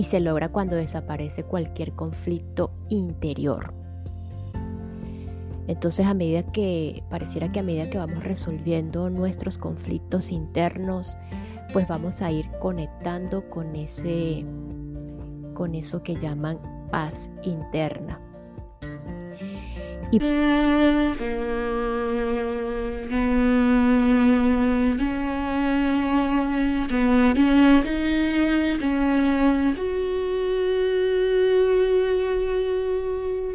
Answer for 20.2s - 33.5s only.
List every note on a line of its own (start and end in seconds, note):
20.20 21.15 D4
21.19 23.10 A#3
23.10 24.98 B3
24.98 26.89 C#4
26.89 27.35 B3
27.35 27.82 C#4
27.83 28.78 D#4
28.79 29.75 C#4
29.76 33.54 F#4